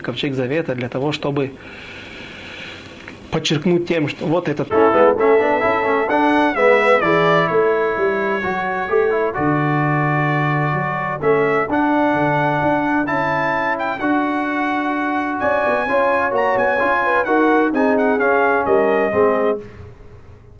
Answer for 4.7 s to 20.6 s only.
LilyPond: <<
  \new Staff \with { instrumentName = "trumpet" } { \time 4/4 \tempo 4 = 129 a'4 e''2 fis''4 | e''4 d''4 cis''2~ | cis''2 d''2~ | d''2 e''4 fis''4~ |
fis''2 a''4. g''8 | fis''2. gis''4~ | gis''4 ais''8 gis''4. fis''4 | gis''8 fis''8 f''4 dis''2 | }
  \new Staff \with { instrumentName = "horn" } { \time 4/4 e'4 a'2. | b'4 gis'4 a'2~ | a'1~ | a'1~ |
a'1~ | a'2. d''4 | cis''2~ cis''8 b'8 ais'4 | gis'2 ais'4 gis'4 | }
  \new Staff \with { instrumentName = "trombone" } { \time 4/4 cis'8 b8 cis'8 d'8 e'8 cis'8 d'4 | b4 e'2. | fis'4 g'8 e'8 fis'2~ | fis'2 cis'4 d'4~ |
d'2 e'2 | fis'1 | f'4 fis'4 f'4 fis'4 | dis'4 cis'2 c'4 | }
  \new Staff \with { instrumentName = "tuba" } { \time 4/4 a8 gis8 a8 b8 cis'8 a8 d'4 | gis4 e4 a4 g4 | fis4 a4 d2~ | d4 fis4 a4 d'4 |
d4 d'4 cis'2 | d'2. cis'8 b8 | cis'4 ais8 b8 cis'4 dis'4 | c'4 cis'4 g4 gis4 | }
>>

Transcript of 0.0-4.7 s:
ковчег завета для того, чтобы подчеркнуть тем, что вот этот